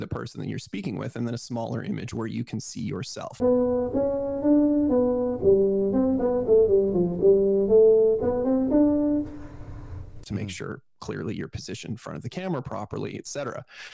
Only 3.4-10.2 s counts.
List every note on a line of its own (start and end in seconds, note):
3.40 3.90 B3
3.93 4.42 C#4
4.42 4.89 D4
4.89 5.39 B3
5.43 5.93 G3
5.93 6.18 C4
6.18 6.44 B3
6.46 6.68 A3
6.68 6.93 G3
6.93 7.18 F3
7.20 7.68 G3
7.68 8.18 A3
8.21 8.44 B3
8.44 8.69 C4
8.70 9.21 D4